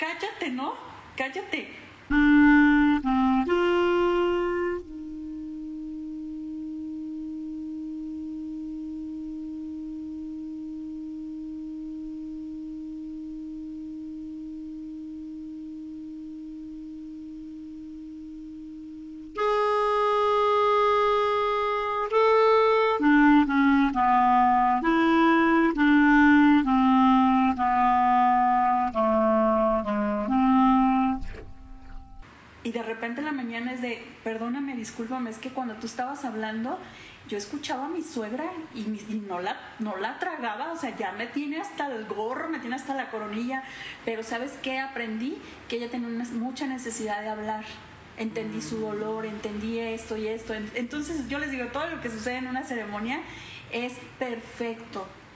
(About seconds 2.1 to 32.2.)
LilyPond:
\new Staff \with { instrumentName = "clarinet" } { \time 4/4 \tempo 4 = 66 d'4 c'8 f'4. dis'4~ | dis'1~ | dis'1~ | dis'1~ |
dis'2. gis'4~ | gis'2 a'4 d'8 cis'8 | b4 e'4 d'4 c'4 | b4. a4 gis8 c'4 | }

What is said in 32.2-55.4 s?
Y de repente en la mañana es de, perdóname, discúlpame, es que cuando tú estabas hablando, yo escuchaba a mi suegra y, y, no, la, no la tragaba, o sea, ya me tiene hasta el gorro, me tiene hasta la coronilla, pero ¿sabes qué? Aprendí que ella tenía una, mucha necesidad de hablar entendí su dolor, entendí esto y esto. Entonces yo les digo, todo lo que sucede en una ceremonia es perfecto.